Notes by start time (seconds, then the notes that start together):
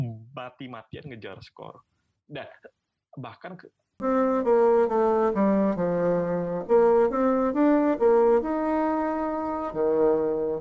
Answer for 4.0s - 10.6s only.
4.00 C4
4.44 A#3
4.87 A3
5.34 G3
5.75 F3
6.68 A#3
7.09 C4
7.53 D4
7.99 A#3
8.41 D#4
9.73 D#3